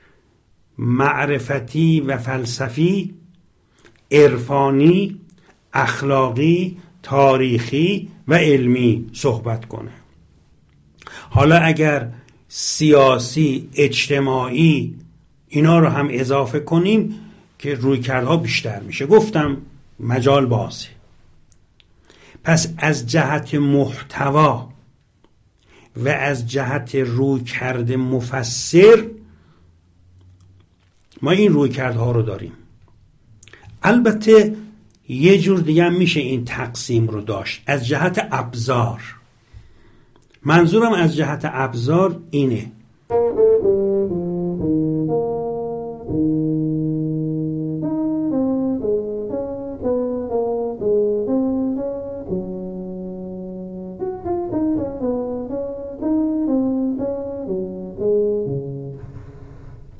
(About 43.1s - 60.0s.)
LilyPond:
\new Staff \with { instrumentName = "tuba" } { \time 4/4 \tempo 4 = 121 ais8 a8 g4 f4 dis4 | ais2 dis2~ | dis4. dis'4 c'4 gis8~ | gis8 cis'4 b4 ais4 gis8~ |
gis8 c'4 cis'4 fis4.~ | fis2 fis'8 f'8 dis'8 cis'8 | b4 cis'4 dis'4 c'4 | cis'4 fis4 gis4 cis4 | }